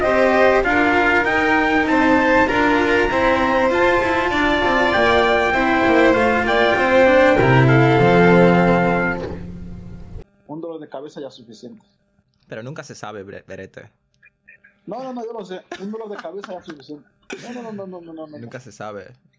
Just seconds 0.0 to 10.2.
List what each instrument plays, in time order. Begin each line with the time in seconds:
0.00 double bass C4, cello G4, violin C5, trumpet D#5
0.63 double bass D4, cello F4, violin A#4, trumpet F5
1.23 double bass D#4, cello D#4, trumpet G5
1.85 double bass C4, violin C5, trumpet A5
2.46 double bass D4, cello F4, violin A#4, trumpet A#5
3.10 cello C4, double bass E4, violin C5
3.69 double bass F4, cello F4, trumpet A5
4.01 double bass E4
4.30 double bass D4, violin D5
4.63 double bass C4
4.92 double bass A#3, trumpet G5
5.51 double bass C4, cello E4, violin C5
5.85 double bass A#3
6.13 double bass A3, cello F4, trumpet F5
6.44 double bass A#3, violin D5, trumpet G5
6.75 double bass C4, violin C5
7.05 cello D4
7.37 double bass C3, cello E4, violin A#4
7.66 violin A4, trumpet F5
7.99 double bass F3, cello C4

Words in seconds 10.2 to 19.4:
Un dolor de cabeza ya es suficiente. Pero nunca se sabe, Berete. No, no, no, yo lo sé. Un dolor de cabeza ya es suficiente. No, no, no, no, no, no. no. Nunca se sabe.